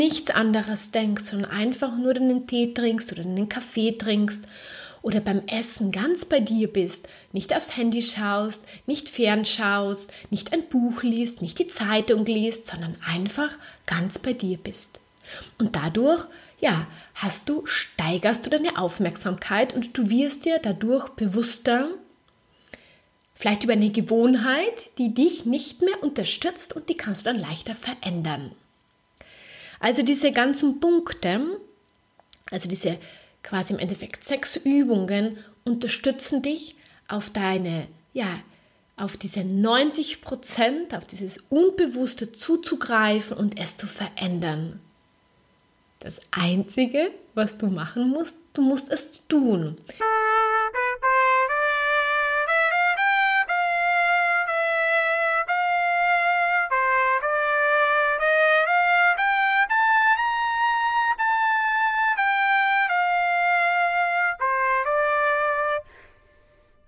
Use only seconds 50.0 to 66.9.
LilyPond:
\new Staff \with { instrumentName = "trumpet" } { \time 4/4 \tempo 4 = 121 a'4. b'8 c''4 d''4~ | d''4 e''8 f''8 g''4 f''4~ | f''4 e''2 f''4~ | f''4. c''4 d''4.~ |
d''8 dis''4 f''4 g''4 a''8~ | a''8 ais''2 a''4.~ | a''8 g''4. f''2~ | f''4 c''4 d''2 | }